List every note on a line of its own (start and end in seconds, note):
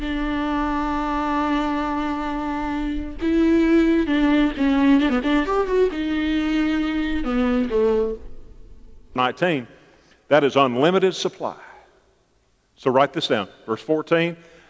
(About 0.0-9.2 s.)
0.00 3.16 D4
3.21 4.06 E4
4.06 4.51 D4
4.57 5.00 C#4
5.00 5.09 D4
5.09 5.20 B3
5.23 5.45 D4
5.45 5.67 G4
5.67 5.89 F#4
5.91 7.23 D#4
7.23 7.68 B3
7.70 8.15 A3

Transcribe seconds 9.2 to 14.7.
19. That is unlimited supply. So write this down. Verse 14,